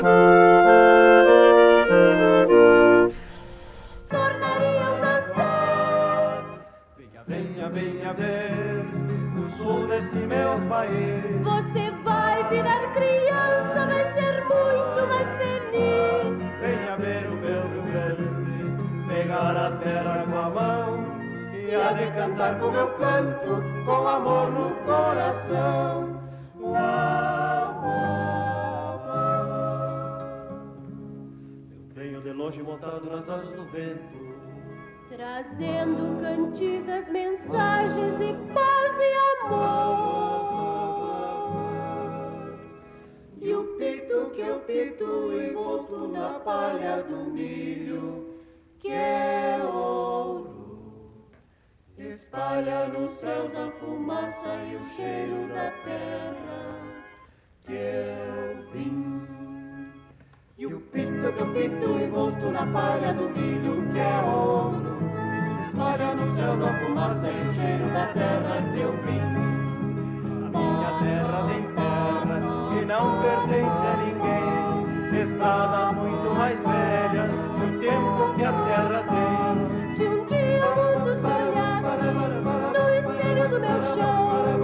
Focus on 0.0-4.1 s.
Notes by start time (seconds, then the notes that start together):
0.00 F3 F4 A4 F5
0.63 A3 C5
1.24 A#3 D5
1.54 A#4
1.87 F3 D#4 C5
2.18 A4
2.46 A#2 D4 F4 A#4